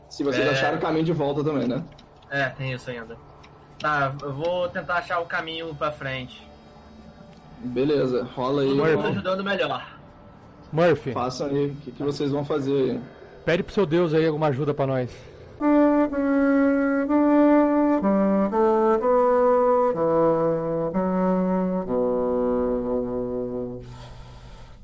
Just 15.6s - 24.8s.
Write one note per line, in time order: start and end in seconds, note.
15.60 16.08 D4
16.11 17.07 C#4
17.07 18.01 D4
18.01 18.49 G3
18.50 18.99 A3
19.00 19.93 B3
19.93 20.90 E3
20.93 21.85 F#3
21.85 23.79 B2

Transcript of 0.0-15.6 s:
Se vocês É. acharam o caminho de volta também, né? É, tem isso ainda. Tá, eu vou tentar achar o caminho pra frente. Beleza, rola aí. Mundo ó, ajudando melhor. Murphy, Façam aí, o que, que vocês vão fazer aí? pede pro seu Deus aí alguma ajuda pra nós.